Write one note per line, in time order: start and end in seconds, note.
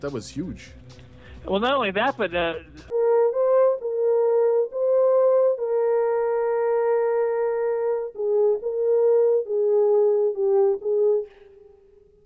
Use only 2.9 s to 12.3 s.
2.90 3.32 A#4
3.32 3.77 C5
3.81 4.70 A#4
4.71 5.58 C5
5.58 8.13 A#4
8.14 8.59 G#4
8.62 9.46 A#4
9.46 10.34 G#4
10.34 10.78 G4
10.81 11.25 G#4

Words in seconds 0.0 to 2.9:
That was huge. Well, not only that, but uh,